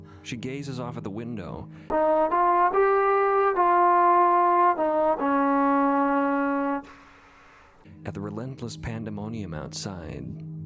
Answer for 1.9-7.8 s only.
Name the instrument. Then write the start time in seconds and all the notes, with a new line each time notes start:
trombone
1.90 D#4
2.30 F4
2.73 G4
3.55 F4
4.77 D#4
5.19 C#4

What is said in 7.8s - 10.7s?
at the relentless pandemonium outside.